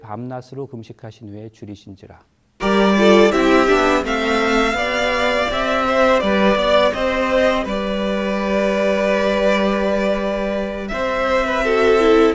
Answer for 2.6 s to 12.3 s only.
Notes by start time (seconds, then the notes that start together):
2.60 G3 G4 A#4 D5
2.97 F4 A4
3.31 C4 E4 G4 E5
3.67 B3 D4
4.04 A3 C4 E5 F5
4.73 B3 G4 D5
5.50 C4 E5
5.87 C5
6.19 G3 B4 D5
6.55 B3 D5
6.92 C4 C5 D#5
7.64 G3 B4 D5
10.88 C4 C5 E5
11.46 B4
11.64 F#4 A4
11.99 E4